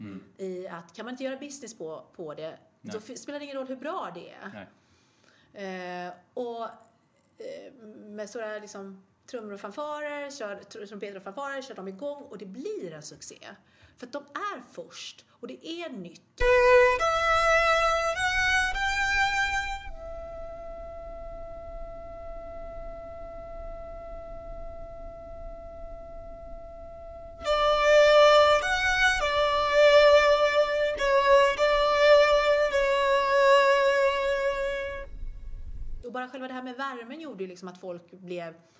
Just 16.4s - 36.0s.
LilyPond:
\new Staff \with { instrumentName = "violin" } { \time 4/4 \tempo 4 = 103 b'4 e''2 fis''4 | g''2 e''2~ | e''1~ | e''1~ |
e''2. d''4~ | d''4 fis''4 d''2~ | d''4 cis''4 d''2 | cis''1 | }